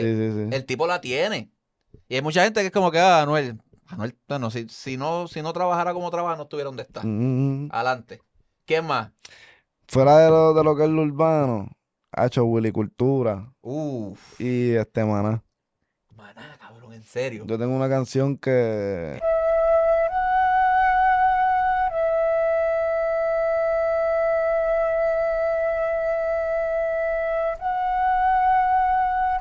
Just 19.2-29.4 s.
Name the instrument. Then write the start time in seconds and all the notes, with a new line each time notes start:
flute
19.20 E5
20.08 F#5
21.89 E5
27.58 F#5